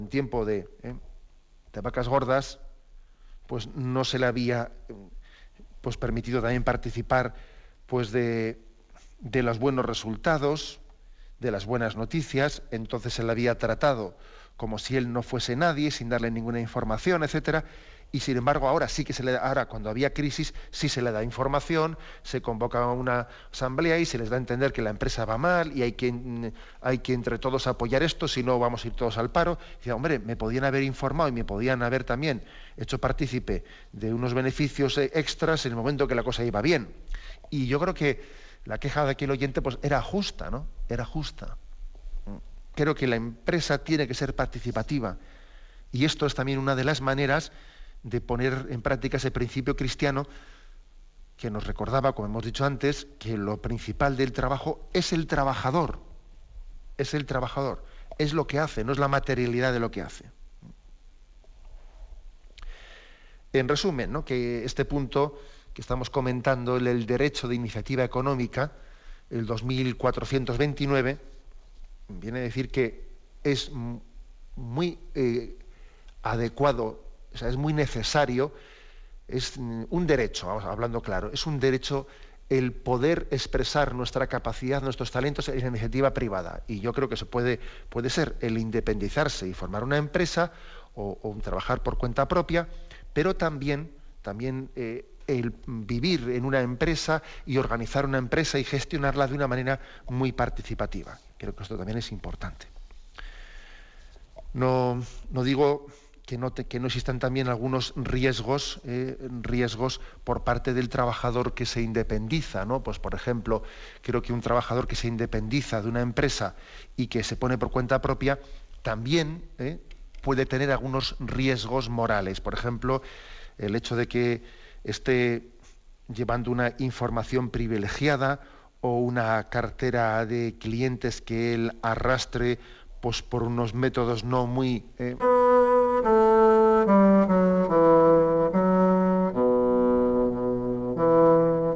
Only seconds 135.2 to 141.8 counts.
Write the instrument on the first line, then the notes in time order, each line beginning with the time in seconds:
bassoon
135.20 B3
136.03 A3
136.86 G3
137.27 F#3
137.68 E3
138.52 F#3
139.32 B2
140.95 E3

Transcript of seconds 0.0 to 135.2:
en tiempo de, ¿eh? de vacas gordas pues no se le había pues permitido también participar pues de, de los buenos resultados de las buenas noticias, entonces él había tratado como si él no fuese nadie, sin darle ninguna información, etcétera, y sin embargo ahora sí que se le da, ahora cuando había crisis sí se le da información, se convoca una asamblea y se les da a entender que la empresa va mal y hay que, hay que entre todos apoyar esto, si no vamos a ir todos al paro. Y dice, hombre, me podían haber informado y me podían haber también hecho partícipe de unos beneficios extras en el momento que la cosa iba bien. Y yo creo que la queja de aquel oyente pues era justa, ¿no? Era justa. Creo que la empresa tiene que ser participativa y esto es también una de las maneras de poner en práctica ese principio cristiano que nos recordaba, como hemos dicho antes, que lo principal del trabajo es el trabajador, es el trabajador, es lo que hace, no es la materialidad de lo que hace. En resumen, ¿no? que este punto que estamos comentando, el, derecho de iniciativa económica, el 2429, viene a decir que es muy eh, adecuado, o sea, es muy necesario, es un derecho, hablando claro, es un derecho el poder expresar nuestra capacidad, nuestros talentos en iniciativa privada. Y yo creo que eso puede, puede ser el independizarse y formar una empresa o, o trabajar por cuenta propia, pero también, también eh, el vivir en una empresa y organizar una empresa y gestionarla de una manera muy participativa. Creo que esto también es importante. No, no digo que no, que no, existan también algunos riesgos, eh, riesgos por parte del trabajador que se independiza, ¿no? Pues por ejemplo, creo que un trabajador que se independiza de una empresa y que se pone por cuenta propia, también eh, puede tener algunos riesgos morales. Por ejemplo, el hecho de que esté llevando una información privilegiada o una cartera de clientes que él arrastre pues, por unos métodos no muy eh,